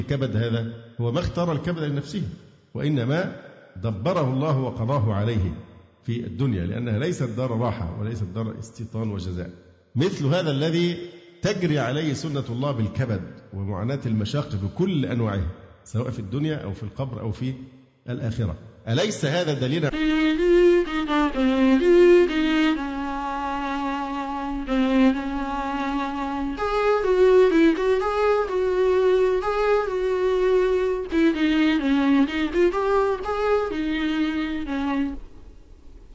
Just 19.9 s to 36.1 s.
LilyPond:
\new Staff \with { instrumentName = "viola" } { \time 4/4 \tempo 4 = 126 dis'4 f'4 dis'8 d'8 c'4 | f'4 dis'4 cis'2~ | cis'2 c'4 cis'4~ | cis'2 gis'4 fis'4 |
e'8 fis'8 gis'4 fis'2 | gis'4 fis'2~ fis'8 e'8 | dis'4 cis'4 dis'8 f'8 g'4 | gis'4 dis'2 cis'4 | }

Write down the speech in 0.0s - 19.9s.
كبد هذا هو ما اختار الكبد لنفسه وإنما دبره الله وقضاه عليه في الدنيا لأنها ليست دار راحة وليست دار استيطان وجزاء. مثل هذا الذي تجري عليه سنة الله بالكبد ومعاناة المشاق بكل أنواعها سواء في الدنيا أو في القبر أو في الآخرة. أليس هذا دليلا